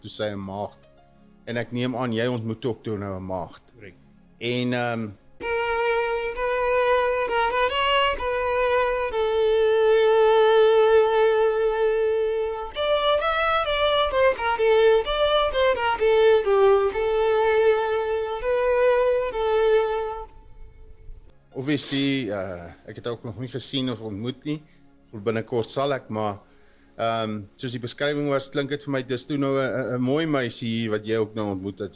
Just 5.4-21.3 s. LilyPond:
\new Staff \with { instrumentName = "violin" } { \time 4/4 \tempo 4 = 129 ais'2 b'2 | ais'8 b'8 cis''4 b'2 | a'1~ | a'2.~ a'8. d''16~ |
d''8. e''4 d''4 c''8 ais'8 a'16~ | a'8. d''4 c''8 ais'8 a'4 g'16~ | g'8. a'2.~ a'16 | b'2 a'2 | }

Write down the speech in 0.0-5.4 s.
toe sy 'n maagd. En ek neem aan jy ontmoet ook toe nou 'n maagd. Korrek. En um